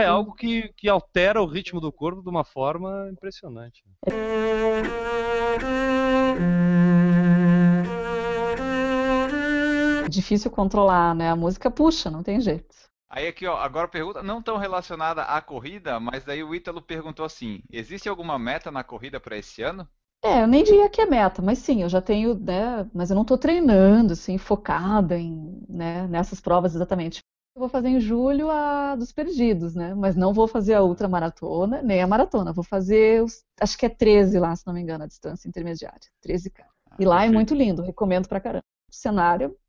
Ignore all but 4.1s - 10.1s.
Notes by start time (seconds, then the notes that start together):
4.10 A3
4.86 A#3
5.61 C4
6.37 F3
7.84 A#3
8.57 C4
9.30 D4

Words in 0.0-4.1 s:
muito- algo que, que altera o ritmo do corpo de uma forma impressionante. É